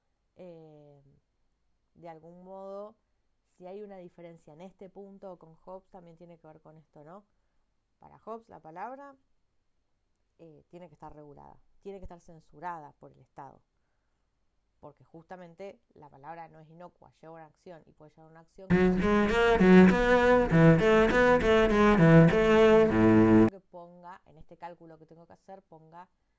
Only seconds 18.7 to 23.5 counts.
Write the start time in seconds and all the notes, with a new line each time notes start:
18.70 F#3
19.01 G#3
19.29 A#3
19.59 F#3
19.90 B3
20.51 E3
20.79 A3
21.10 B3
21.41 A3
21.70 G#3
21.98 E3
22.31 A3
22.89 A2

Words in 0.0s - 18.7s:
eh, de algún modo, si hay una diferencia en este punto con Hobbes, también tiene que ver con esto, ¿no? Para Hobbes la palabra eh, tiene que estar regulada, tiene que estar censurada por el Estado porque justamente la palabra no es inocua, lleva una acción y puede llevar una acción